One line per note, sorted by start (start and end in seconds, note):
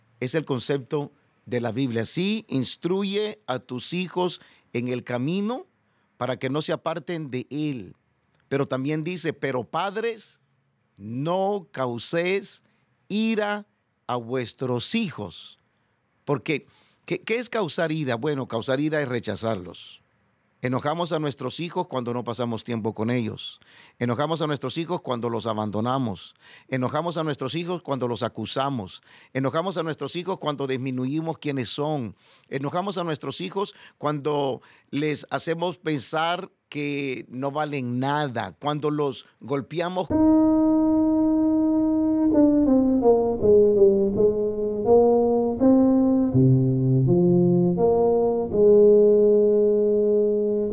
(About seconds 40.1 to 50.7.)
40.10 42.30 D#4
42.33 42.65 D4
42.65 43.01 C4
43.01 43.38 A#3
43.41 43.76 G#3
43.76 44.12 G3
44.15 44.84 G#3
44.84 45.57 A#3
45.59 46.33 C4
46.33 47.06 C3
47.06 47.77 F3
47.77 48.50 A#3
48.51 50.71 G#3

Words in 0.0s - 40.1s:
es el concepto de la Biblia. Sí, instruye a tus hijos en el camino para que no se aparten de él. Pero también dice, pero padres, no causéis ira a vuestros hijos. Porque, ¿qué, ¿qué, es causar ira? Bueno, causar ira es rechazarlos. Enojamos a nuestros hijos cuando no pasamos tiempo con ellos. Enojamos a nuestros hijos cuando los abandonamos. Enojamos a nuestros hijos cuando los acusamos. Enojamos a nuestros hijos cuando disminuimos quiénes son. Enojamos a nuestros hijos cuando les hacemos pensar que no valen nada, cuando los golpeamos